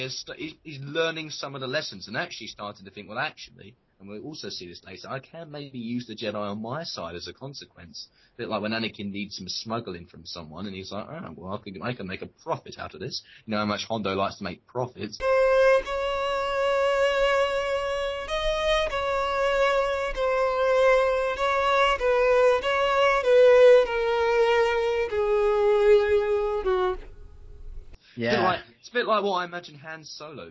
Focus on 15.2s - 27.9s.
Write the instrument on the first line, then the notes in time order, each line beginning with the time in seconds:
violin
15.20 C5
15.85 C#5
18.27 D#5
18.90 C#5
20.15 C5
21.36 C#5
21.99 B4
22.62 C#5
23.23 B4
23.85 A#4
25.10 G#4
26.63 F#4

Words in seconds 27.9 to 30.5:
It's a bit Yeah. like, it's a bit like what I imagine Han Solo